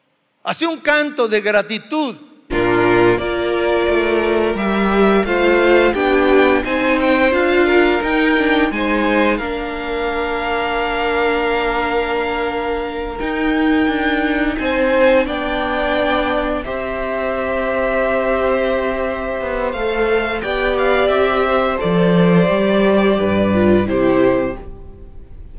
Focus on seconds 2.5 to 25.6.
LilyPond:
<<
  \new Staff \with { instrumentName = "violin" } { \time 4/4 \tempo 4 = 87 ais'4 d''2 e''4 | f''4 g''4 gis''8 g''8 f''4 | g''4 gis''4 f''2~ | f''2.~ f''8 g''8~ |
g''4. gis''4 g''4.~ | g''8 e''2.~ e''8~ | e''4 f''4 g''8 f''8 e''4 | d''2. c''4 | }
  \new Staff \with { instrumentName = "violin" } { \time 4/4 f'4 ais'2. | c''4 g'4 c''4. ais'8~ | ais'4 c''4 ais'2~ | ais'1~ |
ais'4. c''4 d''4.~ | d''8 c''2.~ c''8~ | c''2 d''4. c''8~ | c''2 b'4 g'4 | }
  \new Staff \with { instrumentName = "viola" } { \time 4/4 d'4 f'2 g'4 | f'4 d'4 dis'4 f'4 | dis'8 d'8 dis'4 d'2~ | d'2.~ d'8 dis'8~ |
dis'2~ dis'8 d'4.~ | d'8 g'2.~ g'8~ | g'4 a'4 g'2 | a'4 g'4. f'8 e'4 | }
  \new Staff \with { instrumentName = "cello" } { \time 4/4 ais,4 ais4 a4 g4 | a4 b4 c'4 d'4 | dis'4 gis4 ais2~ | ais2.~ ais8 dis'8~ |
dis'8 d'4 c'4 b4.~ | b8 c'2.~ c'8~ | c'8 b8 a4 b4 c'4 | f4 g4 g,4 c4 | }
>>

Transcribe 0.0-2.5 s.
hace un canto de gratitud,